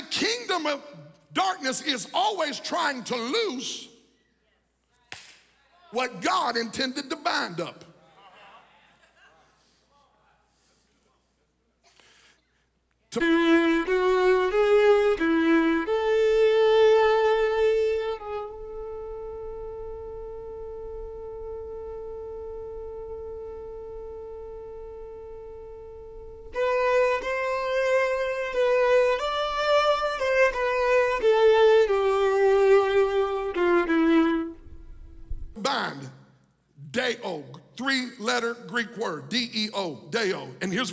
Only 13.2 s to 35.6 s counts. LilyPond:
\new Staff \with { instrumentName = "violin" } { \time 4/4 \tempo 4 = 90 e'4 fis'4 gis'4 e'4 | a'2.~ a'8 gis'8 | a'1~ | a'1~ |
a'1 | b'4 c''2 b'4 | d''4. c''8 b'4 a'4 | g'2~ g'8 f'8 e'4 | }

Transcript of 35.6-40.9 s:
bind, deo, three letter Greek word, D E O, deo. And here's